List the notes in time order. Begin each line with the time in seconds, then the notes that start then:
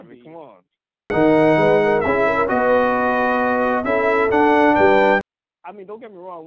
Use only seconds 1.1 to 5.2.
1.10 D#3 D#4 A#4 F#5
1.57 G#3 B4
1.83 A#4
2.00 C#4 G#4 E5
2.07 E4
2.26 A#4
2.48 B3 F#4 B4 D#5
3.84 C#4 E4 A4 E5
4.29 D4 F#5
4.74 G3 B4 G5